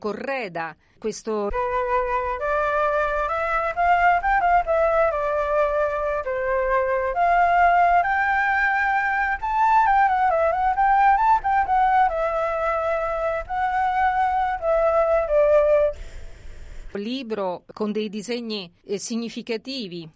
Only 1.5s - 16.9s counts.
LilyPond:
\new Staff \with { instrumentName = "flute" } { \time 4/4 \tempo 4 = 133 b'2 d''2 | e''4 f''4 g''8 f''8 e''4 | d''2~ d''8 c''4.~ | c''8 f''2 g''4.~ |
g''4. a''4 g''8 fis''8 e''8 | fis''8 g''4 a''8 g''8 fis''4 e''8~ | e''2~ e''8 fis''4.~ | fis''4 e''4. d''4. | }